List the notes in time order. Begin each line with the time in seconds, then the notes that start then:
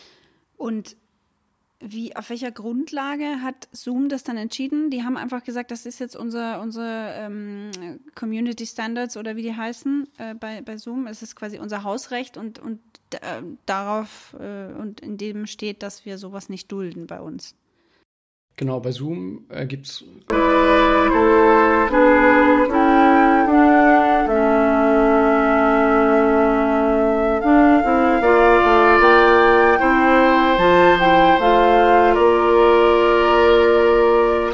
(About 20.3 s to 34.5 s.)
20.30 G#3 E4 B4 D5
21.09 A3 A4 C5
21.87 B3 D4 G#4 B4
22.66 C#4 E4 A4
22.73 G5
23.45 D4 F#5
24.26 A3 C#4 E5
27.40 D4 F5
27.83 C4 E4
28.20 A#3 F4 D5
28.63 A3
28.99 A#3 G5
29.78 C4 E4 C5
30.57 F3 F4 A5
30.99 E4 G5
31.38 A3 F4 F5
32.14 A#3 A#4 D5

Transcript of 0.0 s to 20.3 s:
Und wie, auf welcher Grundlage hat Zoom das dann entschieden? Die haben einfach gesagt, das ist jetzt unser, unsere ähm, Community Standards oder wie die heißen äh, bei, bei Zoom. Es ist quasi unser Hausrecht und, und äh, darauf äh, und in dem steht, dass wir sowas nicht dulden bei uns. Genau, bei Zoom äh, gibt es